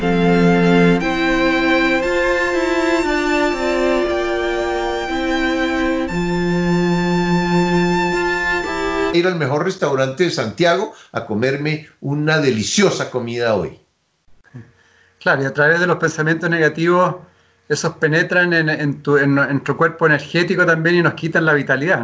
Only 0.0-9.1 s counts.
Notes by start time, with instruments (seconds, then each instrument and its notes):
0.00 cello F3, viola C4, violin A4 F5
1.00 cello C4, viola E4, violin C5 G5
2.01 cello F4, viola F4, violin A5
2.54 cello E4
3.03 cello D4, violin D5
3.52 cello C4
4.08 cello A#3, violin G5
5.08 cello C4, viola E4, violin C5
6.07 cello F3, viola F4, violin A5
8.12 cello F4
8.64 cello E4, viola G4